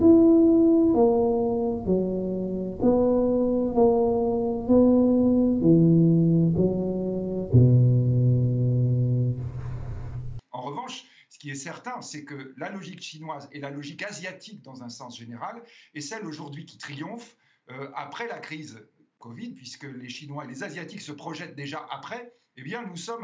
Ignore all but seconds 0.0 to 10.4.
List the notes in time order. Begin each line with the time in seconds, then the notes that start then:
0.00 E4
0.94 A#3
1.85 F#3
2.81 B3
3.74 A#3
4.67 B3
5.60 E3
6.56 F#3
7.52 B2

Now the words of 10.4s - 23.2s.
En revanche, ce qui est certain, c'est que la logique chinoise et la logique asiatique dans un sens général est celle aujourd'hui qui triomphe euh, après la crise Covid, puisque les Chinois et les Asiatiques se projettent déjà après, eh bien, nous sommes